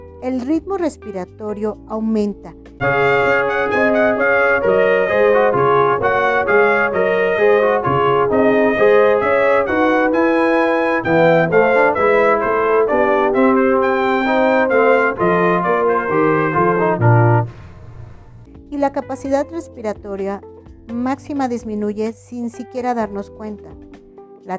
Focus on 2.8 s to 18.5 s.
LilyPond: <<
  \new Staff \with { instrumentName = "trumpet" } { \time 4/4 \tempo 4 = 131 f''4. fis''8 gis''8 fis''8 f''4 | dis''2 cis''4 fis''4 | f''4 dis''2 cis''4 | dis''2 e''4 fis''4 |
gis''2 g''4 f''4 | e''4 c''4 d''4 e''8 c''8 | g''2 f''4 dis''4 | d''8 c''2~ c''8 ais'4 | }
  \new Staff \with { instrumentName = "horn" } { \time 4/4 cis''2 dis''4 cis''4~ | cis''4 c''4 gis'4 cis''4~ | cis''2 c''4 gis'4~ | gis'4 c''4 cis''4 b'4~ |
b'2 e''4 c''4 | b'4 a'4 g'2~ | g'4 c''2 a'4 | ais'2 a'4 f'4 | }
  \new Staff \with { instrumentName = "trombone" } { \time 4/4 gis'1 | ais'4 gis'8 fis'8 f'4 fis'4 | gis'4 ais'4 gis'8 fis'8 f'4 | dis'4 gis'2 fis'4 |
e'2 b4 a8 d'8 | e'2 d'4 c'4~ | c'4 dis'4 c'4 f'4~ | f'4 g'4 f'8 dis'8 d'4 | }
  \new Staff \with { instrumentName = "tuba" } { \time 4/4 cis4 cis'4 c'4 cis'4 | fis4 gis4 cis4 ais4 | gis4 fis4 gis4 cis4 | c'4 gis4 cis'4 dis'4 |
e'2 e4 a4 | gis4 a4 b4 c'4~ | c'2 a4 f4 | ais4 dis4 f4 ais,4 | }
>>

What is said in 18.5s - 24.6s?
y la capacidad respiratoria máxima disminuye sin siquiera darnos cuenta. La